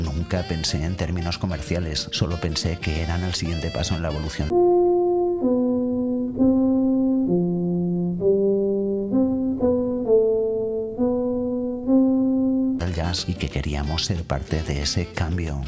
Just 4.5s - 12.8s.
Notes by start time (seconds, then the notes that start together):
4.50 F4
5.41 B3
6.38 C4
7.27 F3
8.19 G3
9.11 C4
9.60 B3
10.05 A3
10.97 B3
11.86 C4